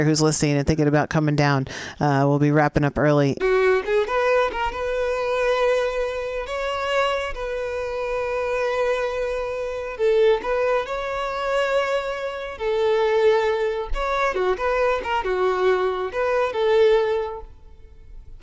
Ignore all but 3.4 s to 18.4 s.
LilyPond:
\new Staff \with { instrumentName = "violin" } { \time 4/4 \tempo 4 = 137 fis'4 gis'8 b'4 ais'8 b'4~ | b'2. cis''4~ | cis''4 b'2.~ | b'2. a'4 |
b'4 cis''2.~ | cis''4 a'2. | cis''4 fis'8 b'4 ais'8 fis'4~ | fis'4 b'4 a'2 | }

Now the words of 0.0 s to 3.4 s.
who's listening and thinking about coming down, uh, we'll be wrapping up early